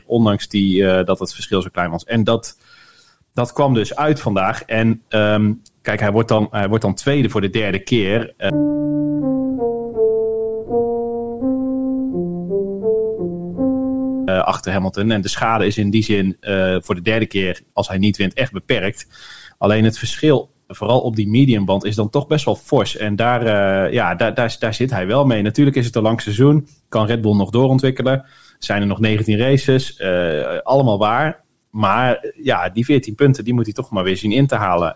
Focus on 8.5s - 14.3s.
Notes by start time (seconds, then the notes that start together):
8.50 D4
9.21 C4
9.57 A#3
9.94 A3
10.69 A#3
11.40 C4
12.12 F3
12.49 G3
12.81 A3
13.18 F3
13.57 C4